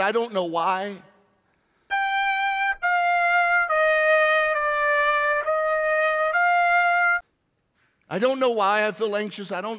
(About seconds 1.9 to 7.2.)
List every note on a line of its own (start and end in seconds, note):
1.90 2.76 G5
2.82 3.68 F5
3.68 4.54 D#5
4.54 5.43 D5
5.44 6.32 D#5
6.32 7.21 F5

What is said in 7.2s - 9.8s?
I don't know why I feel anxious. I don't